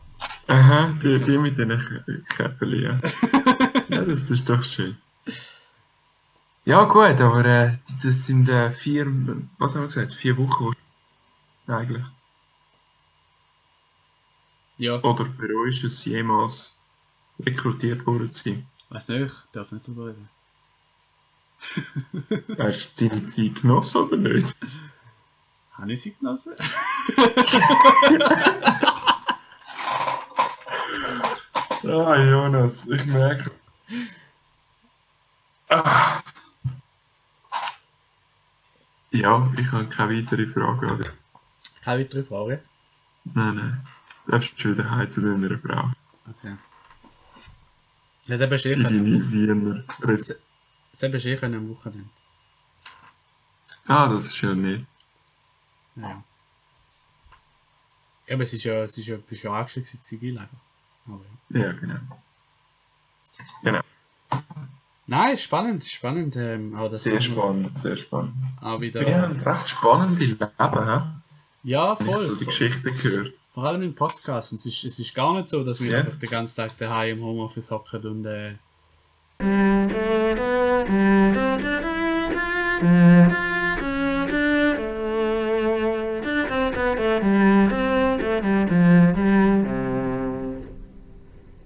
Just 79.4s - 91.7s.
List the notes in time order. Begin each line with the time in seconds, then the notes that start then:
79.40 G3
79.92 A3
80.36 B3
80.88 G3
81.34 C4
81.62 D4
81.82 E4
82.33 F4
82.81 F3
83.29 F4
83.79 C#4
84.30 D4
84.76 A3
86.23 D4
86.48 C4
86.75 B3
86.97 A3
87.21 G3
87.70 C4
88.20 A3
88.42 G3
88.69 F3
89.14 G3
89.63 C3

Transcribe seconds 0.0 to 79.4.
Aha, die, die mit den Käppeli, ja. ja, das ist doch schön. Ja, gut, aber äh, das sind äh, vier, was haben wir gesagt, vier Wochen eigentlich. Ja, Oder bereust du es jemals rekrutiert worden zu sein? weiß nicht, ich darf nicht drüber reden. Hast du deine Zeit genossen oder nicht? Habe ich sie genossen? Ah, Jonas, ich merke. Ah. Ja, ich habe keine weitere Frage, oder? Keine weitere Frage? Nein, nein. Du darfst schon wieder heim zu deiner Frau. Okay. Das eben In sicher. deine Wiener. Das eben sicher am Wochenende. Ah, das ist ja nicht. Ja. Ja, aber es ist ja, es ist ja, bist ja angestellt zivil einfach. Aber ja. Ja, genau. Genau. Nein, spannend, spannend. Ähm, auch das Sehr spannend, sehr spannend. Auch wieder. Ja, ein recht spannende Leben, hä? Ja, Wenn ich voll. so die voll. Geschichten gehört. Vor allem im Podcast. Und es ist, es ist gar nicht so, dass wir Ja. einfach den ganzen Tag daheim im Homeoffice hocken und äh, äh,